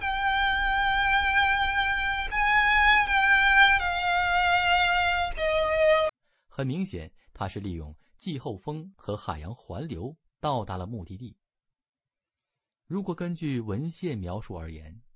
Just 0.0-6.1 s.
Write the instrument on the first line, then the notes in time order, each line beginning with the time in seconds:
violin
0.00 G5
2.31 G#5
3.07 G5
3.79 F5
5.36 D#5